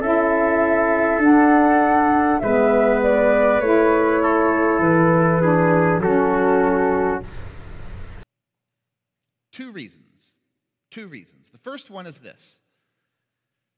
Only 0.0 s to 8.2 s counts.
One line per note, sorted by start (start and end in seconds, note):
0.00 1.18 C#4
0.00 1.20 E4
0.00 2.41 A4
0.00 1.22 E5
1.18 2.38 D4
1.18 2.40 D4
1.18 2.39 F#5
2.39 3.60 G#3
2.39 3.61 B3
2.39 4.22 B4
2.39 2.99 E5
3.02 3.60 D5
3.60 4.79 A3
3.60 5.41 E4
3.60 4.80 C#5
4.22 5.41 A4
4.79 5.98 E3
4.79 6.00 B4
5.41 6.00 D4
5.41 6.01 G#4
5.98 7.18 F#3
5.98 7.22 C#4
5.98 7.23 F#4
5.98 7.20 A4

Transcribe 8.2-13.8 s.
Two reasons. Two reasons. The first one is this